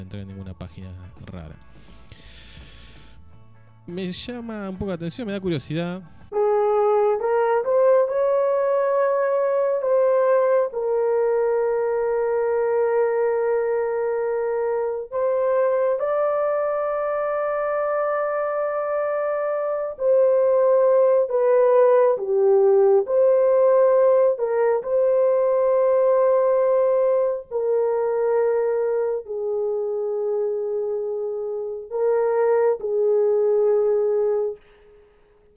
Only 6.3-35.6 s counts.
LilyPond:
\new Staff \with { instrumentName = "horn" } { \time 4/4 \tempo 4 = 68 gis'4 ais'8 c''8 cis''2 | c''4 ais'2.~ | ais'2 c''4 d''4~ | d''2.~ d''8 c''8~ |
c''4 b'4 g'4 c''4~ | c''8 ais'8 c''2. | ais'2 gis'2~ | gis'4 ais'4 gis'2 | }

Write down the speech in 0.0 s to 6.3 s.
entrar en ninguna página rara. Me llama un poco la atención, me da curiosidad.